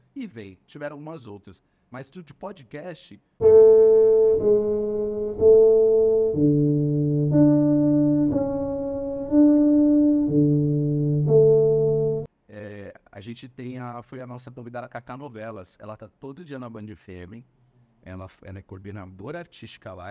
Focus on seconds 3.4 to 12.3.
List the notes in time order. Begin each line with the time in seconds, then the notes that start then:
3.40 A3
4.39 G#3
5.39 A3
6.34 D3
7.31 D4
8.31 C#4
9.29 D4
10.28 D3
11.27 A3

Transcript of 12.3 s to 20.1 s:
é, a gente tem a. Foi a nossa convidada Cacá Novelas. Ela tá todo dia na Band FM. Ela, ela é coordenadora artística lá.